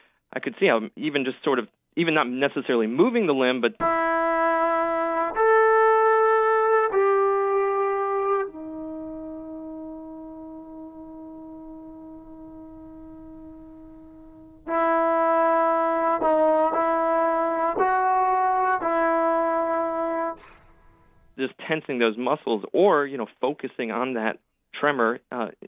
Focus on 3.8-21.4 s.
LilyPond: \new Staff \with { instrumentName = "trombone" } { \time 4/4 \tempo 4 = 116 e'2. a'4~ | a'2 g'2~ | g'4 dis'2.~ | dis'1~ |
dis'1~ | dis'4 e'2. | dis'4 e'2 fis'4~ | fis'4 e'2. | }